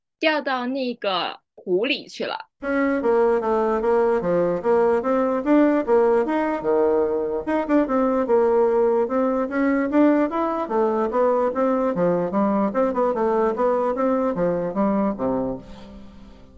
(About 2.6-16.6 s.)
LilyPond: \new Staff \with { instrumentName = "bassoon" } { \time 4/4 \tempo 4 = 148 cis'4 ais4 a4 ais4 | f4 ais4 c'4 d'4 | ais4 dis'4 dis2 | dis'8 d'8 c'4 ais2 |
c'4 cis'4 d'4 e'4 | a4 b4 c'4 f4 | g4 c'8 b8 a4 b4 | c'4 f4 g4 c4 | }